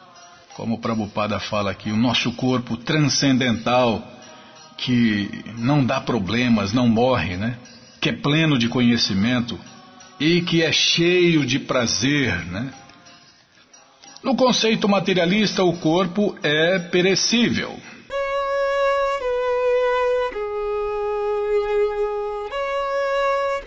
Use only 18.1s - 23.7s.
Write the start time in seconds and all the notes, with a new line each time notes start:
18.10 C#5
19.21 B4
20.33 G#4
22.50 C#5